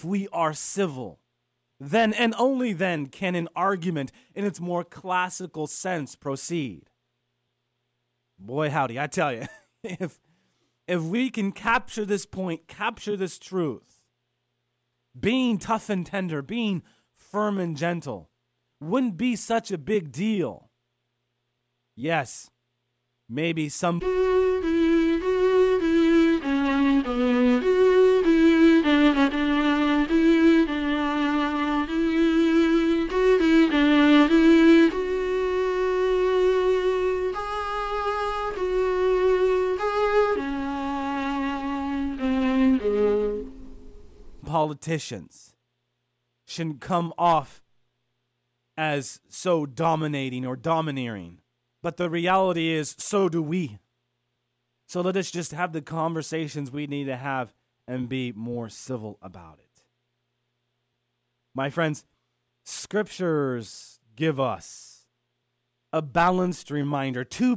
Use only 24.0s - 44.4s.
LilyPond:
\new Staff \with { instrumentName = "viola" } { \time 4/4 \tempo 4 = 99 fis'4 e'4 fis'4 e'4 | cis'4 b4 fis'4 e'4 | d'8 cis'16 d'4~ d'16 e'4 d'4~ | d'4 e'2 fis'8 e'8 |
d'4 e'4 fis'2~ | fis'2 gis'2 | fis'2 gis'4 cis'4~ | cis'2 c'4 gis4 | }